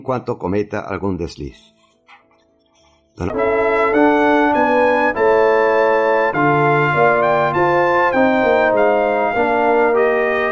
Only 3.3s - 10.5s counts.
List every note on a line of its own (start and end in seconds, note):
3.30 3.92 C#4
3.30 3.93 E4
3.30 4.50 A4
3.37 3.93 E5
3.92 4.52 D4
3.92 5.14 D4
3.92 4.53 F#5
4.54 5.15 B3
4.54 5.15 B4
4.54 5.13 G#5
5.14 6.33 A3
5.14 6.34 E4
5.14 6.32 C#5
5.14 6.33 A5
6.32 6.93 D3
6.32 8.14 F4
6.32 6.92 A4
6.32 7.22 F5
6.93 7.54 A#3
6.93 7.53 D5
7.22 7.52 G5
7.53 8.13 F4
7.53 9.33 C5
7.53 8.12 A5
8.12 8.42 C4
8.12 9.34 D#4
8.12 8.72 G5
8.42 8.72 A#3
8.72 9.32 G#3
8.72 9.96 F5
9.33 10.51 A#3
9.33 9.94 D4
9.33 10.51 A#4
9.94 10.51 G4
9.94 10.51 D#5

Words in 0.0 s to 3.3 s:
cuanto cometa algún desliz. Don